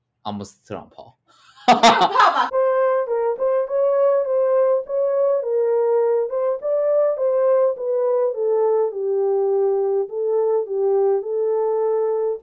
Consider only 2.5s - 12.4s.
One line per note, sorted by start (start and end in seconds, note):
2.51 3.07 C5
3.07 3.36 A#4
3.38 3.67 C5
3.67 4.25 C#5
4.25 4.83 C5
4.85 5.43 C#5
5.43 6.29 A#4
6.29 6.58 C5
6.61 7.17 D5
7.17 7.75 C5
7.76 8.34 B4
8.34 8.91 A4
8.91 10.08 G4
10.08 10.66 A4
10.66 11.22 G4
11.22 12.38 A4